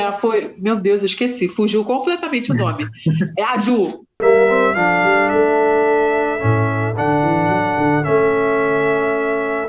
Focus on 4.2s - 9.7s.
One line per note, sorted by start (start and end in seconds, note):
4.20 4.75 G3
4.20 4.47 A#3
4.20 4.75 A#4
4.20 4.75 E5
4.47 4.74 C4
4.75 5.03 F3
4.75 6.39 D4
4.75 9.68 A4
4.75 5.29 F5
5.03 5.31 G3
5.29 6.42 A3
5.29 6.94 E5
6.39 6.97 A2
6.39 6.94 C#4
6.96 7.22 D3
6.96 8.02 D4
6.96 8.04 F#5
7.22 7.48 E3
7.48 7.76 F#3
7.77 8.04 D3
8.02 9.68 A3
8.02 9.68 C#4
8.02 9.68 E5